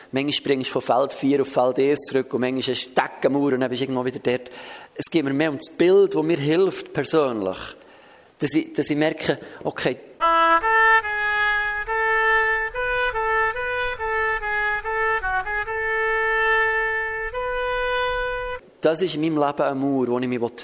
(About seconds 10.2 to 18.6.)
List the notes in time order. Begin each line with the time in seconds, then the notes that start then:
10.20 E4
10.61 A4
11.02 G#4
11.86 A4
12.73 B4
13.13 A4
13.54 B4
13.99 A4
14.41 G#4
14.83 A4
15.21 F#4
15.44 G#4
15.66 A4
17.33 B4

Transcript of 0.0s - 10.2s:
Manchmal springst du von Feld 4 auf Feld 1 zurück und manchmal hast du Deckenmauer und dann bist du irgendwo wieder dort. Es geht mir mehr um das Bild, das mir hilft, persönlich. Dass ich, dass ich merke, okay,